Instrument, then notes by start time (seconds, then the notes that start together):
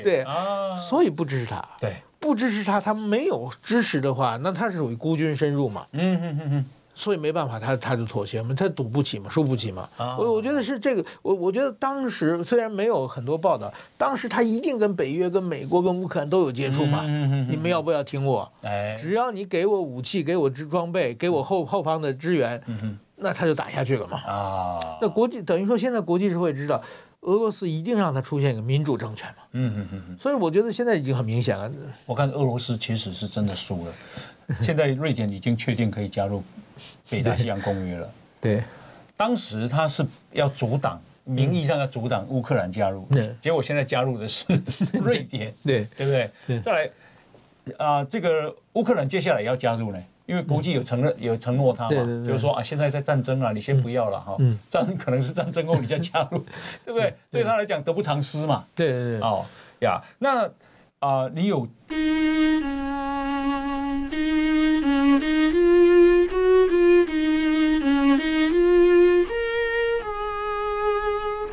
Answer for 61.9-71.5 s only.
viola
61.90 D#4
62.61 C#4
64.12 D#4
64.82 C#4
65.21 D#4
65.52 F4
66.31 F#4
66.69 F4
67.07 D#4
67.81 C#4
68.18 D#4
68.51 F4
69.29 A#4
70.01 G#4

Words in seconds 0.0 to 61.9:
对啊，所以不支持他。对，不支持他，他没有支持的话，那他是属于孤军深入嘛。嗯嗯嗯嗯。所以没办法，他他就妥协嘛，他赌不起嘛，输不起嘛。我、oh. 我觉得是这个，我我觉得当时虽然没有很多报道，当时他一定跟北约、跟美国、跟乌克兰都有接触嘛。Mm hmm. 你们要不要听我？哎，只要你给我武器、给我支装备、给我后后方的支援，mm hmm. 那他就打下去了嘛。啊，oh. 那国际等于说现在国际社会知道。俄罗斯一定让他出现一个民主政权嘛？嗯嗯嗯，所以我觉得现在已经很明显了。我看俄罗斯其实是真的输了。现在瑞典已经确定可以加入北大西洋公约了。对，当时他是要阻挡，名义上要阻挡乌克兰加入，结果现在加入的是瑞典，对对不对？再来啊，这个乌克兰接下来要加入呢？因为国际有承认有承诺他嘛，就是说啊，现在在战争啊，你先不要了哈，战可能是战争后你再加入，对不对？对他来讲得不偿失嘛。对对对。哦呀，那啊，你有